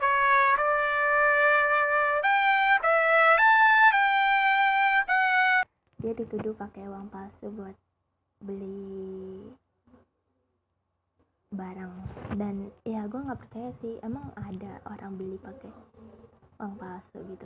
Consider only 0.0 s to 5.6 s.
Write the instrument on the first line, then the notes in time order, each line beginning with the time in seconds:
trumpet
0.00 C#5
0.57 D5
2.23 G5
2.82 E5
3.37 A5
3.92 G5
5.07 F#5